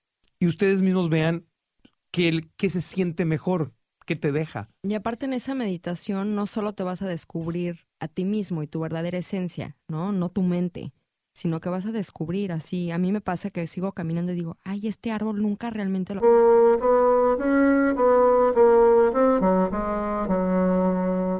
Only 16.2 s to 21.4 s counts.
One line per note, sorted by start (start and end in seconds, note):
16.20 16.78 A#3
16.79 17.37 B3
17.37 17.95 C#4
17.95 18.53 B3
18.54 19.12 A#3
19.13 19.40 C4
19.40 19.69 F#3
19.71 20.27 G#3
20.27 21.40 F#3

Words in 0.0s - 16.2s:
Y ustedes mismos vean ¿qué, qué se siente mejor? ¿Qué te deja? Y aparte en esa meditación no solo te vas a descubrir a ti mismo y tu verdadera esencia, ¿no? No tu mente, sino que vas a descubrir así. A mí me pasa que sigo caminando y digo, ay, este árbol nunca realmente lo